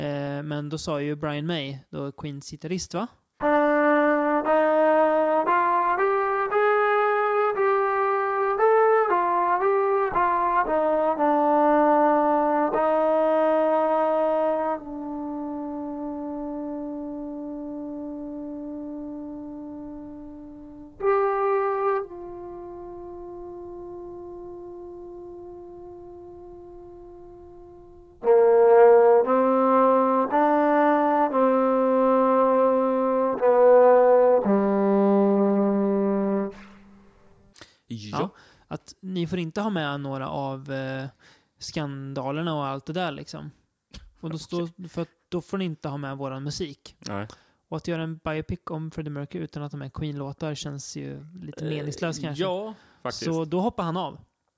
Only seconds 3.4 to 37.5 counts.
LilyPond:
\new Staff \with { instrumentName = "trombone" } { \time 4/4 \tempo 4 = 58 d'4 dis'4 f'8 g'8 gis'4 | g'4 a'8 f'8 g'8 f'8 dis'8 d'8~ | d'4 dis'2 d'4~ | d'1~ |
d'4 g'4 f'2~ | f'1 | ais4 c'4 d'4 c'4~ | c'4 b4 g2 | }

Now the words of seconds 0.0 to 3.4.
Men då sa ju Brian May, då Queens gitarrist va?